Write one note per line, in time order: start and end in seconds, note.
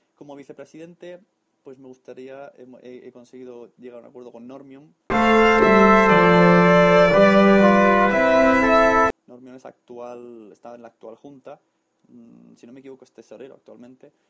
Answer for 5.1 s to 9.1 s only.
5.10 5.60 A3
5.10 7.11 A4
5.10 7.10 C5
5.10 5.61 F5
5.62 6.10 G3
5.62 6.08 E5
6.08 7.10 F3
6.08 8.08 D5
7.12 8.11 G3
7.12 7.61 G4
7.12 8.62 B4
7.61 8.10 F4
8.10 9.10 C4
8.10 9.10 E4
8.10 9.10 E5
8.62 9.10 A4